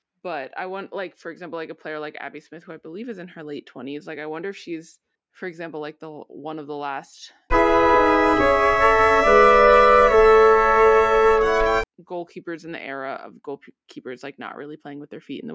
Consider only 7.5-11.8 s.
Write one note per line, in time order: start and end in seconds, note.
7.50 7.94 E4
7.50 8.80 G#4
7.50 8.36 B4
7.50 11.40 E5
7.94 8.37 D#4
8.38 9.24 C#4
8.38 9.22 C#5
8.80 9.23 A4
9.22 10.10 G#3
9.22 10.11 B4
9.22 10.09 D5
10.09 11.84 A3
10.09 11.42 A4
10.09 11.82 C#5
11.40 11.84 E4
11.40 11.62 F#5
11.65 11.84 G5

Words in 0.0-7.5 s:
But I want, like, for example, like a player like Abby Smith, who I believe is in her late 20s. Like, I wonder if she's, for example, like the one of the last